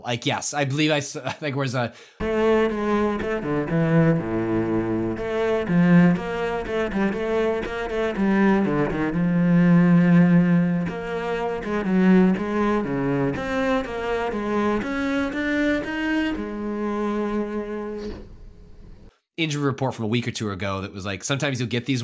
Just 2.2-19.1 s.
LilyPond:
\new Staff \with { instrumentName = "cello" } { \time 4/4 \tempo 4 = 121 a4 gis4 a8 d8 e4 | a,2 a4 f4 | ais4 a8 g8 a4 ais8 a8 | g4 d8 dis8 f2~ |
f4. ais4. gis8 fis8~ | fis8 gis4 cis4 c'4 ais8~ | ais8 gis4 cis'4 d'4 dis'8~ | dis'8 gis2.~ gis8 | }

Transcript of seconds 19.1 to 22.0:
injury report from a week or two ago that was like sometimes you'll get these